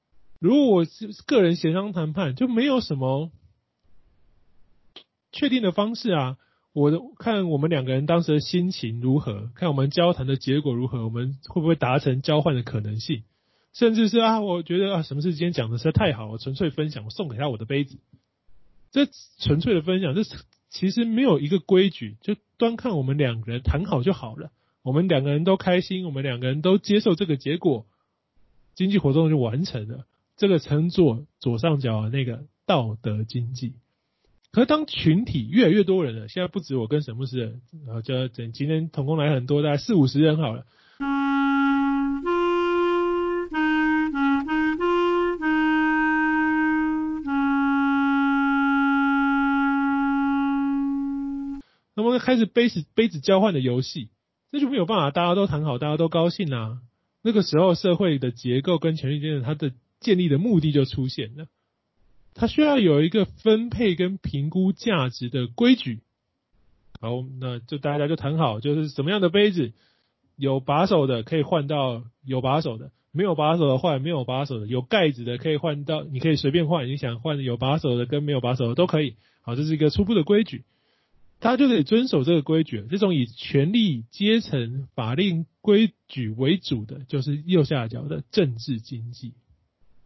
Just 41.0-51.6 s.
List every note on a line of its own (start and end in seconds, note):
41.00 42.22 C#4
42.22 43.47 F4
43.51 44.11 D#4
44.11 44.42 C#4
44.45 44.76 D#4
44.77 45.38 F4
45.38 47.22 D#4
47.22 51.60 C#4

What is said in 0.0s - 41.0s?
如果我是个人协商谈判，就没有什么。确定的方式啊，我的看我们两个人当时的心情如何，看我们交谈的结果如何，我们会不会达成交换的可能性，甚至是啊，我觉得啊，什么事今天讲的实在太好，我纯粹分享，我送给他我的杯子，这纯粹的分享，这其实没有一个规矩，就端看我们两个人谈好就好了，我们两个人都开心，我们两个人都接受这个结果，经济活动就完成了，这个称作左上角的那个道德经济。可是当群体越来越多人了，现在不止我跟沈牧师，然后就整今天同工来很多，大概四五十人好了，